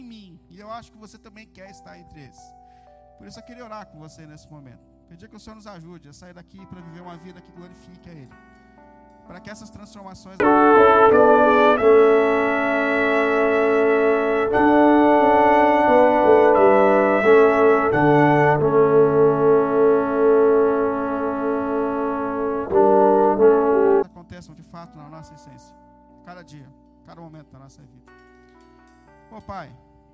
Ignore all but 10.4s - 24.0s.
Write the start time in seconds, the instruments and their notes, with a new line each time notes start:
10.40 tuba D4, trombone F#4, trumpet A4, horn A4
10.75 tuba C#4, trombone E4
11.09 tuba B3, trombone D4, trumpet D5
11.43 horn G#4
11.77 tuba A3, trombone C#4, horn A4, trumpet E5
14.50 trombone D4, tuba D4, trumpet F#5
15.18 tuba C#4
15.87 tuba B3, horn B4
16.25 tuba A3
16.54 tuba G3, trumpet E5
17.23 tuba A3, trombone C#4, horn A4
17.91 tuba D3, trombone D4, trumpet F#5
18.59 tuba A3, trombone C#4, trumpet E5
22.70 tuba G3, trombone D4, horn A#4
23.36 tuba A3, trombone C#4, horn A4
23.72 horn G4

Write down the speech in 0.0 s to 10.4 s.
mim. E eu acho que você também quer estar entre esses. Por isso eu queria orar com você nesse momento. Pedir que o Senhor nos ajude a sair daqui para viver uma vida que glorifique a Ele. Para que essas transformações